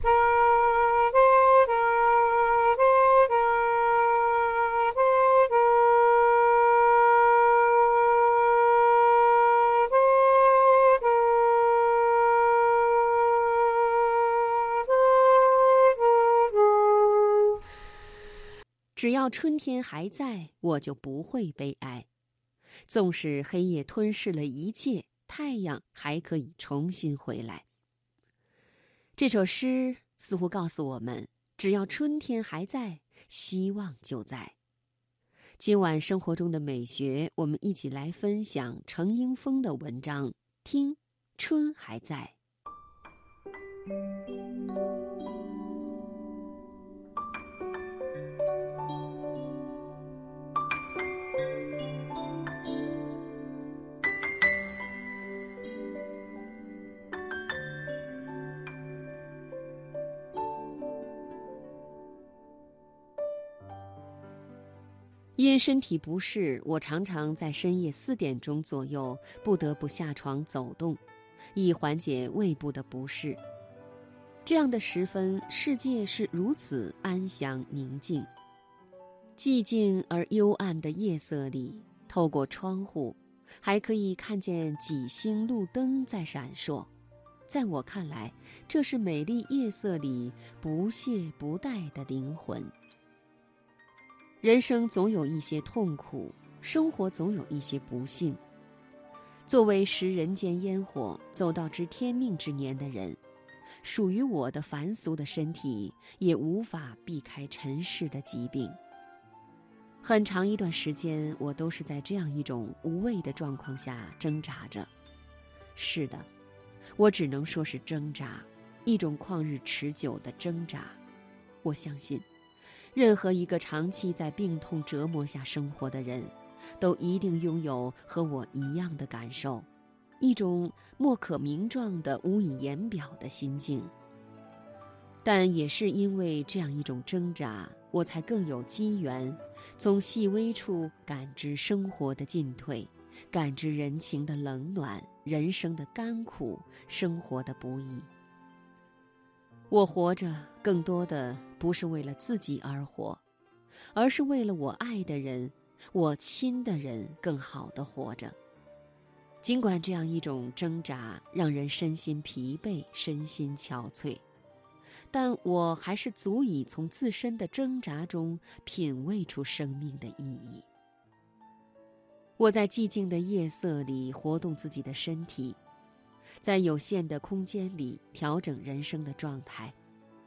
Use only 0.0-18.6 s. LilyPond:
\new Staff \with { instrumentName = "saxophone" } { \time 4/4 \tempo 4 = 109 ais'2 c''4 ais'4~ | ais'4 c''4 ais'2~ | ais'4 c''4 ais'2~ | ais'1~ |
ais'2 c''2 | ais'1~ | ais'2. c''4~ | c''4 ais'4 gis'2 | }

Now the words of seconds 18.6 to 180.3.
：“只要春天还在，我就不会悲哀。纵使黑夜吞噬了一切，太阳还可以重新回来。”这首诗似乎告诉我们：只要春天还在，希望就在。今晚生活中的美学，我们一起来分享程英峰的文章。听，春还在。因身体不适，我常常在深夜四点钟左右不得不下床走动，以缓解胃部的不适。这样的时分，世界是如此安详宁静。寂静而幽暗的夜色里，透过窗户，还可以看见几星路灯在闪烁。在我看来，这是美丽夜色里不懈不怠的灵魂。人生总有一些痛苦，生活总有一些不幸。作为食人间烟火、走到知天命之年的人，属于我的凡俗的身体也无法避开尘世的疾病。很长一段时间，我都是在这样一种无谓的状况下挣扎着。是的，我只能说是挣扎，一种旷日持久的挣扎。我相信。任何一个长期在病痛折磨下生活的人，都一定拥有和我一样的感受，一种莫可名状的、无以言表的心境。但也是因为这样一种挣扎，我才更有机缘，从细微处感知生活的进退，感知人情的冷暖，人生的甘苦，生活的不易。我活着，更多的不是为了自己而活，而是为了我爱的人、我亲的人更好的活着。尽管这样一种挣扎让人身心疲惫、身心憔悴，但我还是足以从自身的挣扎中品味出生命的意义。我在寂静的夜色里活动自己的身体。在有限的空间里调整人生的状态。